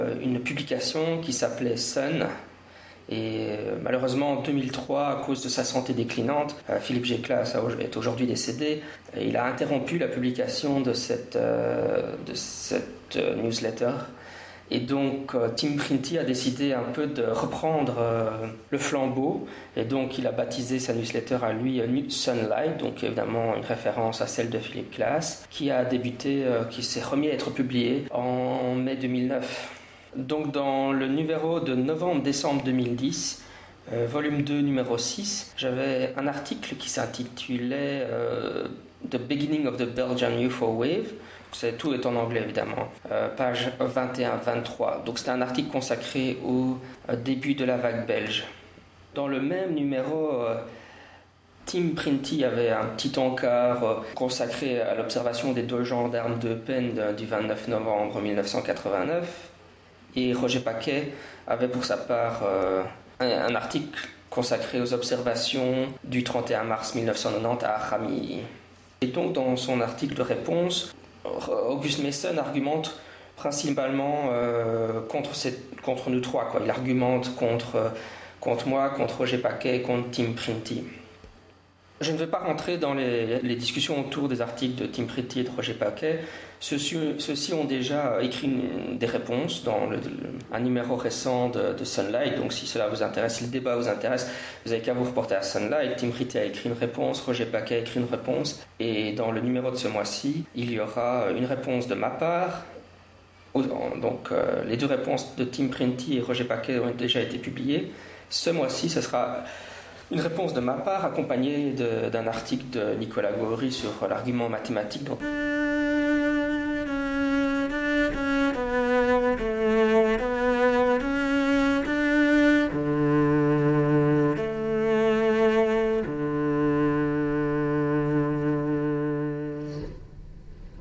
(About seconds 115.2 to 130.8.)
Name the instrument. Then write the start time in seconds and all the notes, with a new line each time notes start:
cello
115.20 D4
116.87 C#4
117.70 D4
118.14 C#4
118.54 B3
119.38 A3
120.19 B3
121.00 C#4
121.85 D4
122.72 D3
124.36 A3
126.06 D3